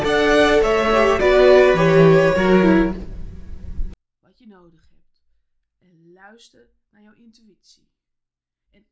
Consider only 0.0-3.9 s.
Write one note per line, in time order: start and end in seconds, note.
0.00 0.61 D4
0.00 0.87 A4
0.00 0.61 D5
0.00 0.62 F#5
0.61 1.19 A3
0.61 1.19 C#5
0.61 1.19 E5
0.92 1.19 G4
1.19 1.73 B3
1.19 1.76 F#4
1.19 2.35 B4
1.19 1.76 D5
1.73 2.31 E3
1.73 2.34 G4
1.73 2.91 C#5
2.35 2.94 F#3
2.35 2.62 F#4
2.35 2.93 A#4
2.62 2.91 E4